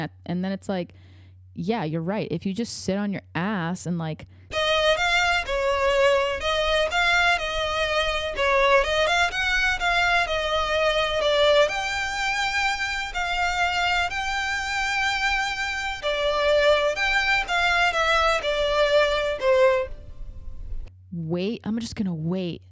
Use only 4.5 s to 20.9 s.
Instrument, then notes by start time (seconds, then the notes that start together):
violin
4.52 D#5
4.96 F5
5.46 C#5
6.40 D#5
6.91 F5
7.38 D#5
8.36 C#5
8.84 D#5
9.06 F5
9.31 F#5
9.79 F5
10.26 D#5
11.21 D5
11.68 G5
13.14 F5
14.10 G5
16.02 D5
16.95 G5
17.48 F5
17.92 E5
18.42 D5
19.40 C5